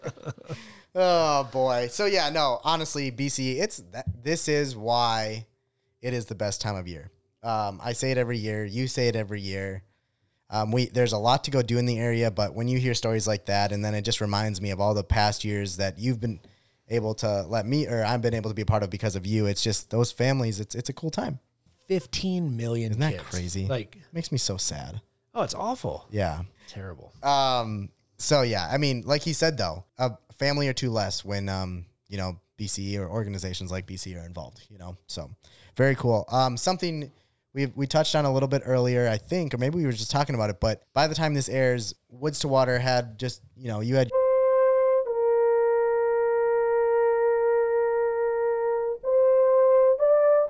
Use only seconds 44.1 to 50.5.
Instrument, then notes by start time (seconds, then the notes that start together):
horn
44.10 C5
45.06 A#4
49.03 C5
49.99 D5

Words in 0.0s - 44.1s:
oh boy. So yeah, no, honestly, BC, it's that this is why it is the best time of year. Um, I say it every year. You say it every year. Um, we there's a lot to go do in the area, but when you hear stories like that, and then it just reminds me of all the past years that you've been able to let me, or I've been able to be a part of because of you. It's just those families. It's it's a cool time. 15 million Isn't that kids. crazy? Like, makes me so sad. oh, it's awful. Yeah. Terrible. Um. So yeah, I mean, like he said though, a family or two less when um you know BCE or organizations like BCE are involved. You know, so very cool. Um, something we we touched on a little bit earlier, I think, or maybe we were just talking about it. But by the time this airs, Woods to Water had just you know you had